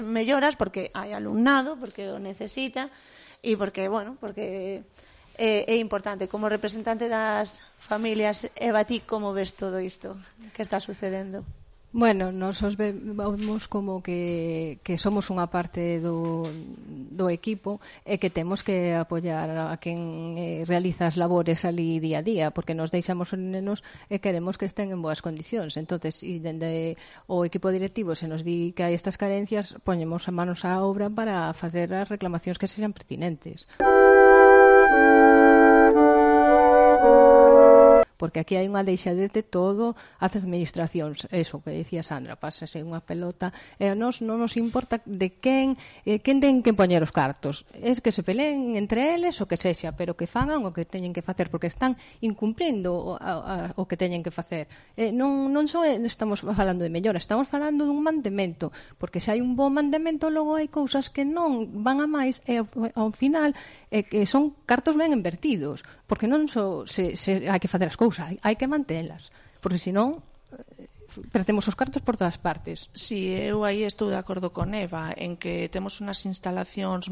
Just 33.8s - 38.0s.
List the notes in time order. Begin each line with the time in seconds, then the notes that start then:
33.80 E4 G4 B4 G5
34.89 C#4 E4 A4
35.92 D4 F#5
36.47 B4
36.96 A#3 C#4 C#5
37.53 E5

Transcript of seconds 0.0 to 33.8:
melloras porque hai alumnado, porque o necesita e porque, bueno, porque é, é importante. Como representante das familias, Eva, ti como ves todo isto que está sucedendo? Bueno, nos os vemos como que, que somos unha parte do, do equipo e que temos que apoiar a quen eh, realiza as labores ali día a día, porque nos deixamos os nenos e queremos que estén en boas condicións. entonces e dende o equipo directivo se nos di que hai estas carencias, poñemos a manos á obra para facer as reclamacións que sexan pertinentes,